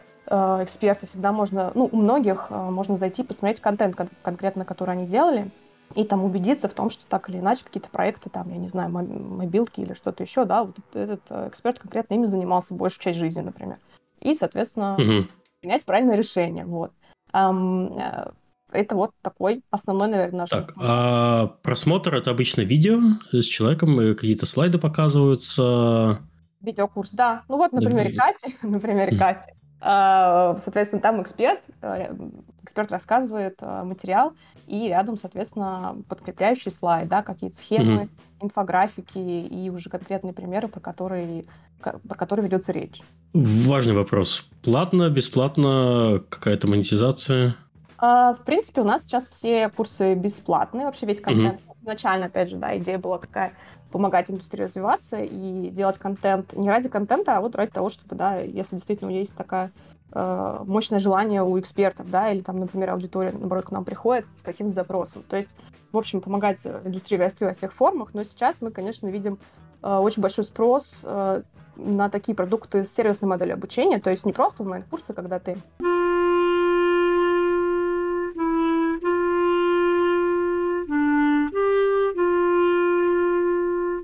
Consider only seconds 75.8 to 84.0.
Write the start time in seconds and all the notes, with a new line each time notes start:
75.80 F4
78.35 E4
79.01 F4
80.86 D4
81.51 G4
82.14 F4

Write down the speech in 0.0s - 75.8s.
эксперты, всегда можно, ну, у многих э, можно зайти, посмотреть контент кон- конкретно, который они делали, и там убедиться в том, что так или иначе какие-то проекты, там, я не знаю, мобилки или что-то еще, да, вот этот э, эксперт конкретно ими занимался большую часть жизни, например. И, соответственно, угу. принять правильное решение, вот. Это вот такой основной, наверное, наш. Так, а просмотр это обычно видео с человеком, какие-то слайды показываются. Видеокурс, да. Ну вот, например, Кати, например, Кати. А, соответственно, там эксперт, э, эксперт рассказывает э, материал, и рядом, соответственно, подкрепляющий слайд, да, какие-то схемы, mm-hmm. инфографики и уже конкретные примеры, про которые, про которые ведется речь. Важный вопрос. Платно, бесплатно, какая-то монетизация? А, в принципе, у нас сейчас все курсы бесплатные, вообще весь контент. Mm-hmm. Изначально, опять же, да, идея была какая помогать индустрии развиваться и делать контент не ради контента, а вот ради того, чтобы, да, если действительно есть такая э, мощное желание у экспертов, да, или там, например, аудитория, наоборот, к нам приходит с каким-то запросом. То есть, в общем, помогать индустрии расти во всех формах, но сейчас мы, конечно, видим э, очень большой спрос э, на такие продукты с сервисной моделью обучения, то есть не просто онлайн-курсы, когда ты